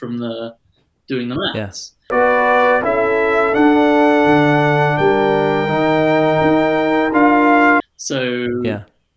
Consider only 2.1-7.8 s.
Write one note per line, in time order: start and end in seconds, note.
2.10 2.82 B3
2.10 2.82 F#4
2.10 2.81 B4
2.10 2.82 D5
2.82 3.54 C#4
2.82 3.53 E4
2.82 4.97 A4
2.82 3.54 E5
3.53 5.67 D4
3.53 4.25 D4
3.53 4.97 F#5
4.25 4.96 D3
4.97 5.68 G3
4.97 7.80 A#4
4.97 7.11 G5
5.68 6.40 D#3
5.68 7.11 D#4
6.41 7.12 D#4
7.12 7.80 D4
7.12 7.80 F4
7.12 7.80 F5